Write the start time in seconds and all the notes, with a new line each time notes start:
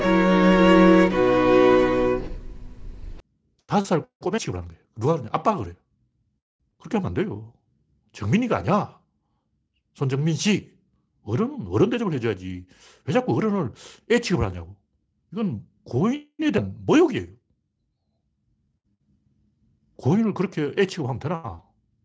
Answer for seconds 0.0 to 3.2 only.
0.00 F#3 E4 A#4 C#5
0.28 D#4
0.56 E4
1.10 B2 D#4 F#4 B4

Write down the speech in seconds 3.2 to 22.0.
다섯 살 꼬매 취급을 하는 거예요. 누가 그러냐? 아빠가 그래요. 그렇게 하면 안 돼요. 정민이가 아니야. 손정민 씨. 어른은 어른 대접을 해줘야지. 왜 자꾸 어른을 애 취급을 하냐고. 이건 고인에 대한 모욕이에요. 고인을 그렇게 애 취급하면 되나?